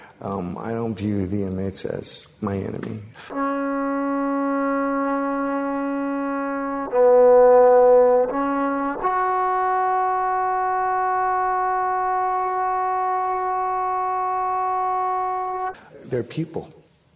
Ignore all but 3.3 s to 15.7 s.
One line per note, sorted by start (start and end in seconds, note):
3.30 6.90 C#4
6.90 8.28 B3
8.29 8.98 C#4
9.02 15.74 F#4